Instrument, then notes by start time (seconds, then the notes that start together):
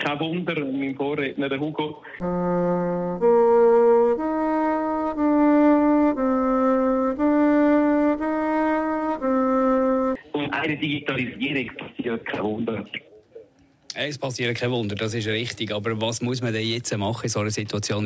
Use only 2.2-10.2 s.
bassoon
2.20 F3
3.20 A#3
4.16 D#4
5.15 D4
6.15 C4
7.17 D4
8.19 D#4
9.20 C4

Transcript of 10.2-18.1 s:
und eine Digitalisierung passiert kein Wunder. Es passiert kein Wunder, das ist richtig. Aber was muss man denn jetzt machen in so einer Situation?